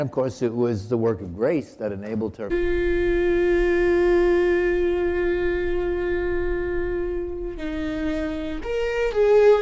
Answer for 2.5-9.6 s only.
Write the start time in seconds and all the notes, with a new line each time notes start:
2.50 F4
7.57 D#4
8.63 A#4
9.11 G#4